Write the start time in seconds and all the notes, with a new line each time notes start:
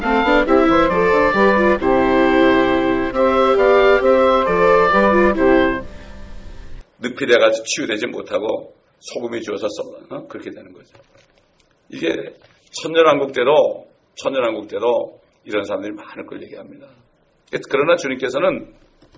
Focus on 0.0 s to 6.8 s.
0.00 A3 C4 A4 F5
0.22 B3 D4
0.43 C4 E4 G4 E5
0.68 E3 C5
0.89 F3 A4 D5
1.11 D3
1.32 G3 G4 B4
1.56 F4
1.79 C3 E4 G4 C5
3.11 C4 G4 C5 E5
3.55 B3 D5 F5
4.00 C4 C5 E5
4.45 F3 A4 D5
4.90 G3 G4 B4
5.11 F4
5.34 C3 E4 G4 C5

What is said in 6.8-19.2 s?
늪이 돼가지고 치유되지 못하고 소금이 주어서 썩어. 어? 그렇게 되는 거죠. 이게 천년왕국 때도 천년왕국 때도 이런 사람들이 많을 걸 얘기합니다. 그러나 주님께서는